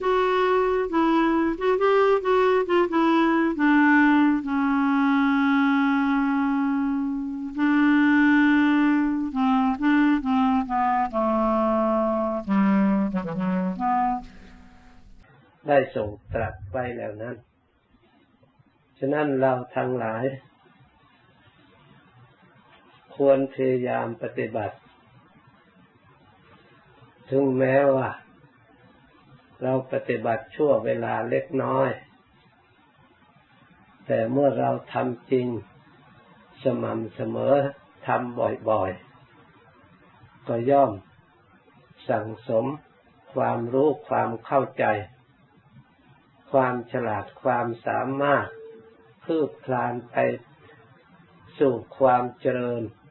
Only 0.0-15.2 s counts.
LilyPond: \new Staff \with { instrumentName = "clarinet" } { \time 4/4 \tempo 4 = 135 fis'2 e'4. fis'8 | g'4 fis'4 f'8 e'4. | d'2 cis'2~ | cis'1~ |
cis'4 d'2.~ | d'4 c'4 d'4 c'4 | b4 a2. | g4. fis16 e16 fis4 b4 | }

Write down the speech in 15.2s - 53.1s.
ได้ทรงตรัสไว้แล้วนั้นฉะนั้นเราทั้งหลายควรพยายามปฏิบัติถึงแม้ว่าเราปฏิบัติชั่วเวลาเล็กน้อยแต่เมื่อเราทำจริงสม่ำเสมอทำบ่อยๆ ก็ย่อมสั่งสมความรู้ความเข้าใจความฉลาดความสามารถคืบคลานไปสู่ความเจริญ